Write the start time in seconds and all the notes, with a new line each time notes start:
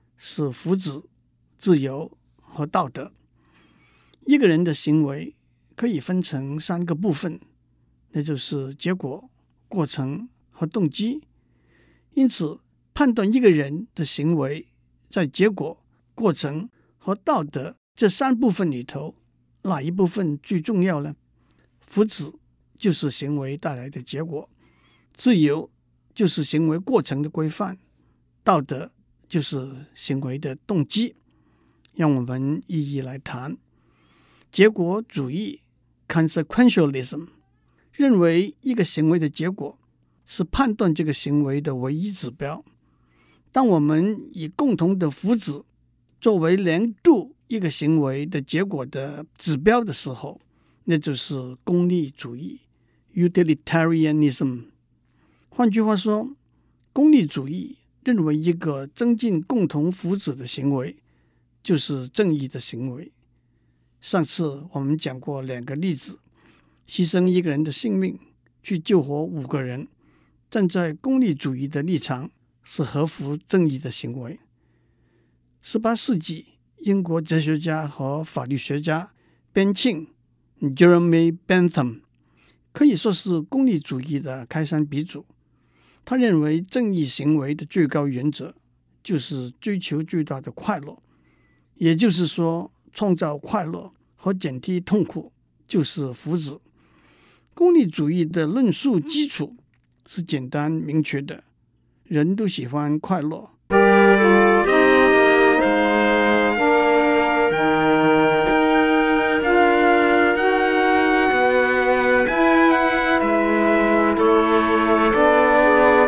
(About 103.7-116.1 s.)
103.70 G3 G4 A#4 D5
104.17 F4 A4
104.63 C4 D#4 G4 D#5
105.11 A#3
105.57 C5 F5
105.64 G#3
106.55 A#3 D4 A#4
107.50 D#3 D#4 G5
108.50 D#4
109.41 D4 F4 F5
110.35 D#4 F#4 F#5
111.31 B3 B4
112.27 E4 G#5
112.71 F#5
113.20 G#3 E5
114.15 A3 A4 C#5
115.11 B3 D4 D5
115.61 G#4